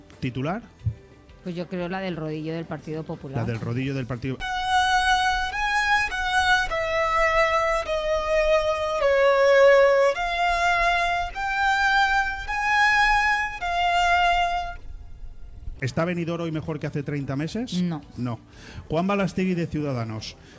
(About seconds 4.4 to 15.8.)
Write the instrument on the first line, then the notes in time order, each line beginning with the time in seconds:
violin
4.40 F#5
5.52 G#5
6.10 F#5
6.70 E5
7.85 D#5
9.00 C#5
10.14 F5
11.34 G5
12.47 G#5
13.60 F5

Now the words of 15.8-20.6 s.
¿Está venidor hoy mejor que hace 30 meses? No. No. Juan Balastegui de Ciudadanos.